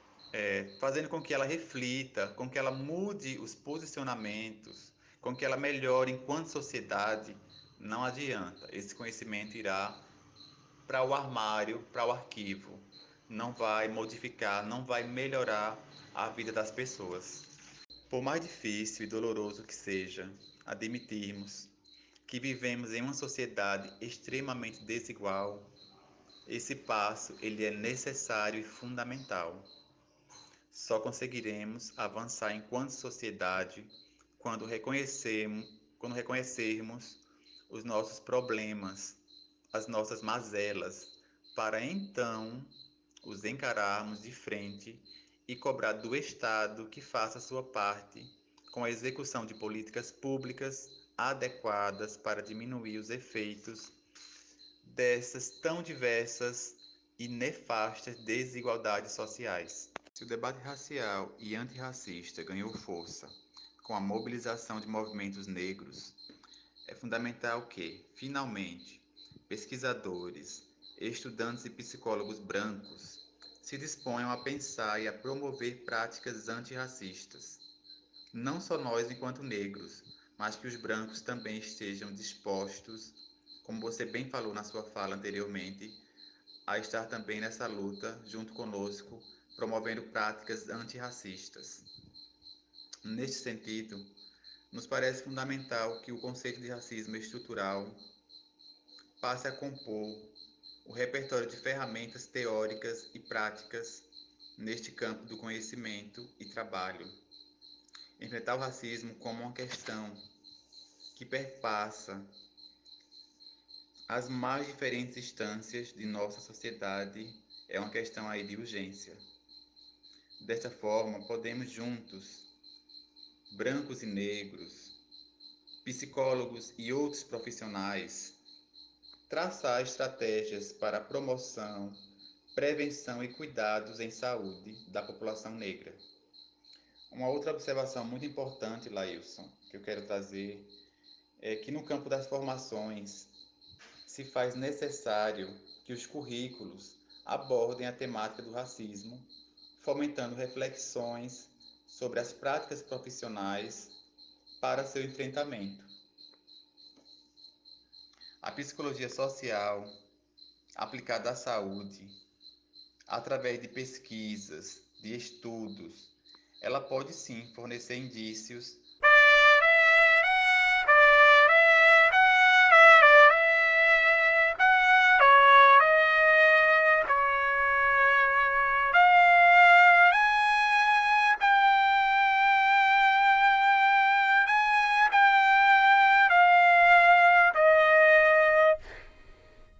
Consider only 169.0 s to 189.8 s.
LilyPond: \new Staff \with { instrumentName = "trumpet" } { \time 4/4 \tempo 4 = 97 d''4 e''4 fis''4 d''4 | e''4 fis''4 e''8 d''8 e''4~ | e''4 fis''4 cis''4 dis''4~ | dis''4 cis''2. |
f''2 gis''2 | g''1~ | g''4 gis''4 g''2 | f''2 dis''2 | }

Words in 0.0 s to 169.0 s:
é, fazendo com que ela reflita, com que ela mude os posicionamentos, com que ela melhore enquanto sociedade, não adianta. Esse conhecimento irá para o armário, para o arquivo. não vai modificar, não vai melhorar a vida das pessoas. Por mais difícil e doloroso que seja admitirmos que vivemos em uma sociedade extremamente desigual, esse passo ele é necessário e fundamental. Só conseguiremos avançar enquanto sociedade quando reconhecermos, quando reconhecermos os nossos problemas, as nossas mazelas, para então os encararmos de frente e cobrar do Estado que faça sua parte com a execução de políticas públicas adequadas para diminuir os efeitos dessas tão diversas e nefastas desigualdades sociais. Se o debate racial e antirracista ganhou força com a mobilização de movimentos negros, é fundamental que, finalmente, pesquisadores, estudantes e psicólogos brancos se disponham a pensar e a promover práticas antirracistas. Não só nós, enquanto negros, mas que os brancos também estejam dispostos, como você bem falou na sua fala anteriormente, a estar também nessa luta junto conosco, promovendo práticas antirracistas. Neste sentido, nos parece fundamental que o conceito de racismo estrutural passe a compor o repertório de ferramentas teóricas e práticas neste campo do conhecimento e trabalho. Enfrentar o racismo como uma questão que perpassa as mais diferentes instâncias de nossa sociedade é uma questão aí de urgência. Desta forma, podemos juntos brancos e negros, psicólogos e outros profissionais, traçar estratégias para a promoção, prevenção e cuidados em saúde da população negra. Uma outra observação muito importante, Lailson, que eu quero trazer, é que no campo das formações se faz necessário que os currículos abordem a temática do racismo, fomentando reflexões sobre as práticas profissionais para seu enfrentamento. A psicologia social aplicada à saúde, através de pesquisas, de estudos, ela pode sim fornecer indícios